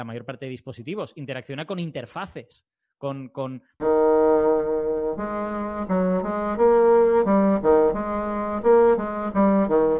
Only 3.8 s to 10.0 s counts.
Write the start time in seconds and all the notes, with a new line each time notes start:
3.80 D#3
5.16 G#3
5.88 F#3
6.22 G#3
6.57 A#3
7.24 G3
7.62 D#3
7.93 G#3
8.62 A#3
8.96 G#3
9.34 G3
9.67 D#3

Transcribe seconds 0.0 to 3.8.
la mayor parte de dispositivos. Interacciona con interfaces, con, con